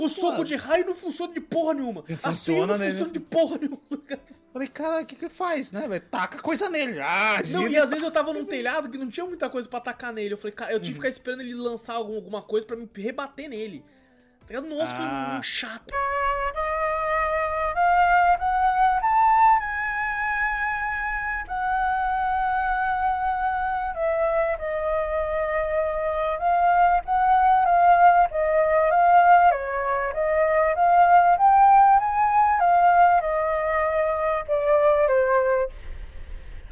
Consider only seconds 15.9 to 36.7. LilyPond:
\new Staff \with { instrumentName = "flute" } { \time 4/4 \tempo 4 = 97 cis''4 dis''2 f''4 | fis''4 a''4 gis''2~ | gis''4 fis''2.~ | fis''4 e''4 dis''2~ |
dis''4 f''4 fis''4 f''4 | dis''4 f''4 cis''4 dis''4 | f''4 g''4 gis''4 f''4 | dis''2 d''4 c''4 | }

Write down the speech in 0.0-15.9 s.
O soco de raio não funciona de porra nenhuma. As funciona, teias não funcionam de porra nenhuma. Falei, cara, o que que faz, né, velho? Taca coisa nele. Ah, Não, gira. e às vezes eu tava num telhado que não tinha muita coisa pra atacar nele. Eu falei, cara, eu tive que ficar esperando ele lançar algum- alguma coisa pra me rebater nele. Nossa, foi Ah, muito chato.